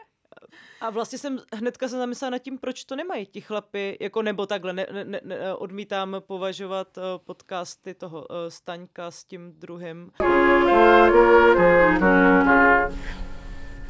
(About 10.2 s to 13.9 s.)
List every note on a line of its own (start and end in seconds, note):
10.20 10.70 C#3
10.20 11.77 F4
10.20 10.64 G#4
10.20 10.65 C#5
10.65 11.11 A3
10.65 11.11 C5
10.65 11.07 F5
11.07 11.55 A#3
11.07 11.51 C#5
11.14 11.56 A#4
11.53 11.99 F3
11.53 11.99 G#4
11.53 11.97 C5
11.79 12.00 D#4
11.99 12.44 F#3
11.99 12.89 C#4
11.99 12.44 F#4
11.99 12.44 A#4
12.45 12.89 C#3
12.45 12.89 F4
12.45 12.90 G#4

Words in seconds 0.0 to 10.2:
a vlastně jsem hnedka se zamyslela nad tím, proč to nemají ti chlapy, jako nebo takhle, ne, ne, ne, odmítám považovat uh, podcasty toho uh, Staňka s tím druhým.